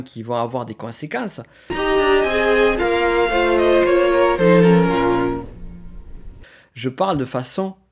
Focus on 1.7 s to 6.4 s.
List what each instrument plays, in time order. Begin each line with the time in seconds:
1.70 cello D#4, violin D#5 A#5
1.76 viola G4
1.98 cello D4
2.23 cello C4, violin G#5
2.29 viola G#4
2.77 cello A#3, violin F4 F5, viola A#4
3.28 cello A3, viola F4, violin C5
3.57 violin D#5
3.84 cello A#3, violin C#5
4.13 violin A#4
4.37 cello F3, viola D#4, violin A4 C5
4.62 viola C#4, violin A#4
4.89 cello A#2, violin F4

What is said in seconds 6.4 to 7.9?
Je parle de façon